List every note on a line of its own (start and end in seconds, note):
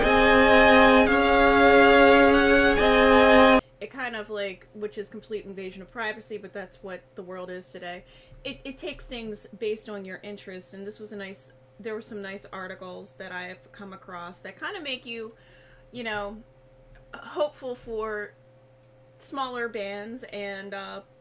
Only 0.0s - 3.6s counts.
0.00 1.07 C4
0.00 3.59 G#4
0.00 1.06 D#5
0.00 1.06 G#5
1.06 2.76 C#4
1.06 2.78 C#5
1.06 2.32 F5
2.32 2.74 F#5
2.75 3.59 C4
2.75 3.59 D#5
2.75 3.59 G#5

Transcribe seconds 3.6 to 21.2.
it kind of like which is complete invasion of privacy but that's what the world is today. It, it takes things based on your interests and this was a nice there were some nice articles that i've come across that kind of make you you know hopeful for smaller bands and uh,